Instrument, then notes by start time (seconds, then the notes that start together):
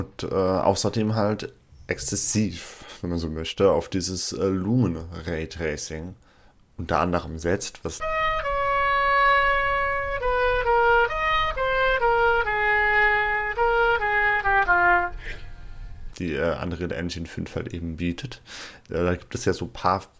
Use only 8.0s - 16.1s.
oboe
8.00 D#5
8.43 C#5
10.20 B4
10.64 A#4
11.08 D#5
11.56 C5
12.00 A#4
12.44 G#4
13.56 A#4
13.99 G#4
14.43 G4
14.66 F4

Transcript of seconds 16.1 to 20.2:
die äh, Unreal Engine 5 halt eben bietet. Äh, da gibt es ja so ein paar